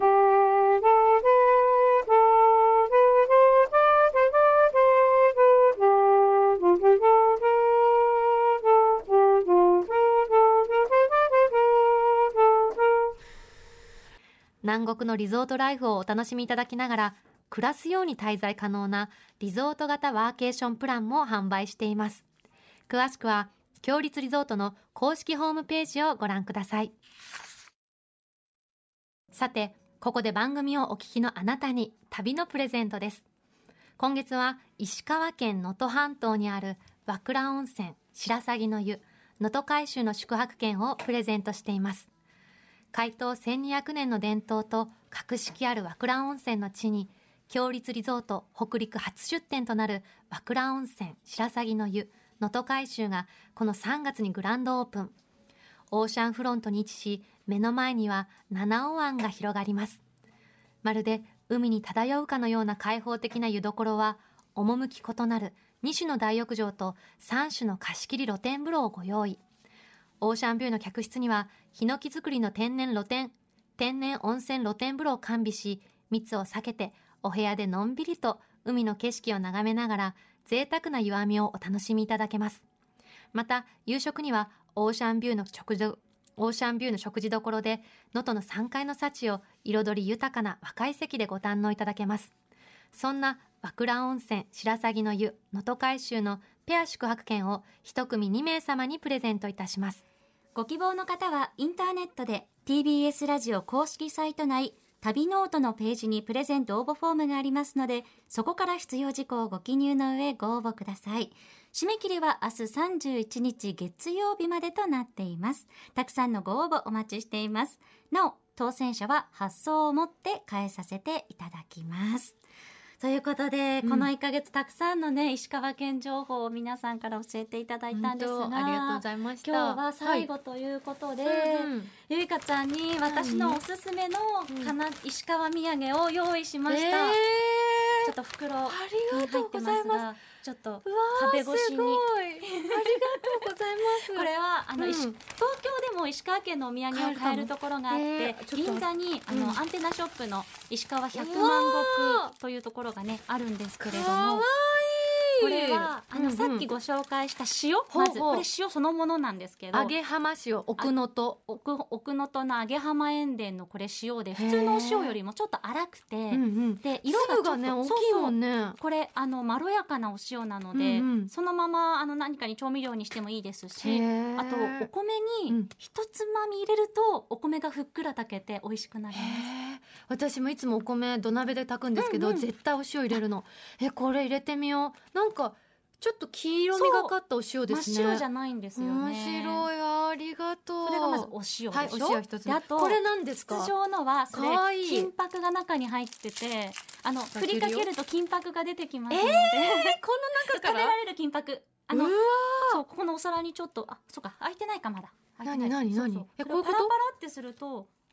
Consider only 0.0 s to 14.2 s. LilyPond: \new Staff \with { instrumentName = "saxophone" } { \time 4/4 \tempo 4 = 146 g'2 a'4 b'4~ | b'4 a'2 b'4 | c''4 d''4 c''8 d''4 c''8~ | c''4 b'4 g'2 |
f'8 g'8 a'4 ais'2~ | ais'4 a'4 g'4 f'4 | ais'4 a'4 ais'8 c''8 d''8 c''8 | ais'2 a'4 ais'4 | }